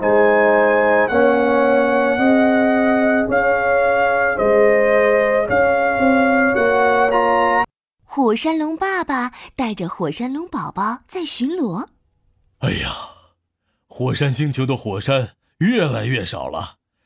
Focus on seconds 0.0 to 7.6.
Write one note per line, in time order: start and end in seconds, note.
0.00 1.09 G#3
0.00 1.09 D#4
0.00 1.09 C5
0.00 1.08 G#5
1.08 2.17 A#3
1.08 2.19 C#4
1.08 2.18 C#5
1.08 3.26 F#5
2.17 3.27 C4
2.17 6.54 G#4
2.17 3.27 D#5
3.28 4.37 C#4
3.28 4.36 C#5
3.28 4.37 F5
4.36 5.48 G#3
4.36 5.45 C5
4.36 5.47 D#5
5.46 5.98 C#4
5.46 7.64 C#5
5.46 6.55 F5
5.98 6.53 C4
6.54 7.65 A#3
6.54 7.08 F#4
6.54 7.10 F#5
7.11 7.65 F4
7.11 7.65 A#5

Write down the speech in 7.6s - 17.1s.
火山龙爸爸带着火山龙宝宝在巡逻。哎呀，火山星球的火山越来越少了，